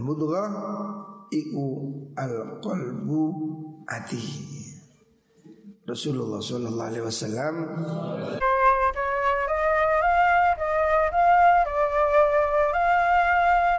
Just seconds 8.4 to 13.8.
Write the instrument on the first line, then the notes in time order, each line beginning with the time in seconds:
flute
8.40 C5
8.95 C#5
9.47 D#5
10.01 F5
10.56 D#5
11.11 F5
11.65 D5
12.72 F5